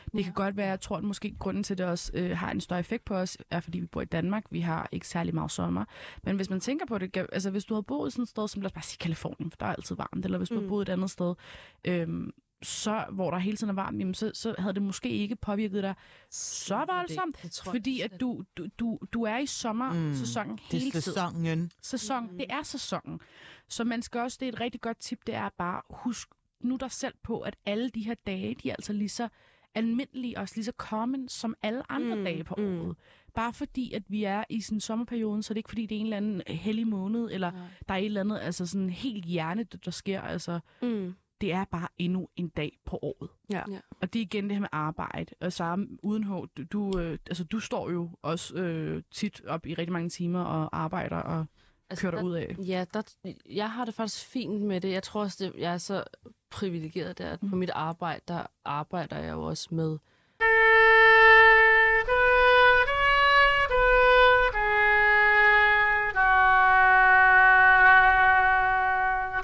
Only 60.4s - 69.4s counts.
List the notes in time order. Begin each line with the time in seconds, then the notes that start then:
60.40 A4
62.07 B4
62.86 C#5
63.69 B4
64.53 G#4
66.13 F#4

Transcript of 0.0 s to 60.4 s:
Det kan godt være, jeg tror, at måske grunden til, at det også øh, har en større effekt på os, er fordi vi bor i Danmark. Vi har ikke særlig meget sommer. Men hvis man tænker på det, altså hvis du havde boet sådan et sted, som lad os bare sige Kalifornien, for der er altid varmt, eller hvis du mm. havde boet et andet sted, øhm, så, hvor der hele tiden er varmt, jamen, så, så havde det måske ikke påvirket dig så voldsomt, det tror jeg fordi at du, du, du, du er i sommersæsonen mm, Det hele er tiden sæsonen. sæson. Mm. Det er sæsonen. Så man skal også, det er et rigtig godt tip, det er bare, husk nu dig selv på, at alle de her dage, de er altså lige så almindelige, også lige så common som alle andre mm. dage på året. Bare fordi, at vi er i sådan sommerperioden, så er det ikke fordi, det er en eller anden hellig måned, eller ja. der er et eller andet, altså sådan helt hjernedødt, der sker. Altså, Mm. Det er bare endnu en dag på året. Ja. Ja. Og det er igen det her med arbejde. Og så uden H, du, du, øh, altså, du står jo også øh, tit op i rigtig mange timer og arbejder og kører dig der, ud af. Ja, der, jeg har det faktisk fint med det. Jeg tror også, det, jeg er så privilegeret der, at på mit arbejde, der arbejder jeg jo også med